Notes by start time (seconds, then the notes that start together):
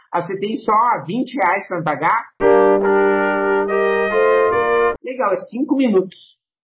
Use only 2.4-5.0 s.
2.40 G3 A#3 D4 G4
2.82 D4 G4 A#4
3.67 G4 A#4 D#5
4.10 A3 F4 C5
4.51 A#3 A#4 D5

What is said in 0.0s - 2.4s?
ah, você tem só 20 reais para pagar?